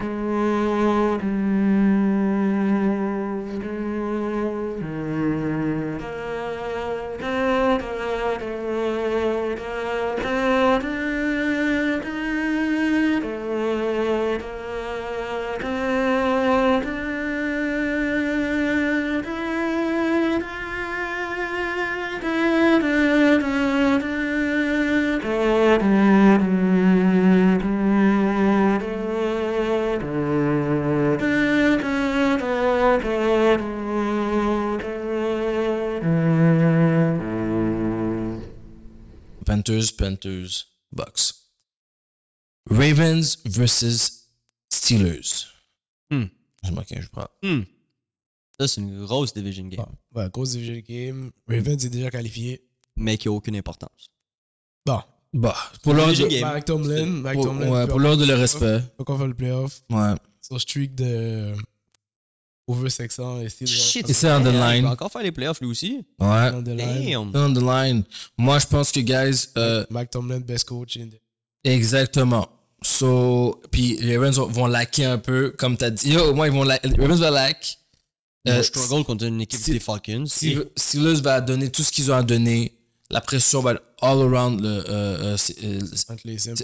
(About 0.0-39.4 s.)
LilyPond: \new Staff \with { instrumentName = "cello" } { \time 4/4 \tempo 4 = 50 gis4 g2 gis4 | dis4 ais4 c'8 ais8 a4 | ais8 c'8 d'4 dis'4 a4 | ais4 c'4 d'2 |
e'4 f'4. e'8 d'8 cis'8 | d'4 a8 g8 fis4 g4 | a4 d4 d'8 cis'8 b8 a8 | gis4 a4 e4 a,4 | }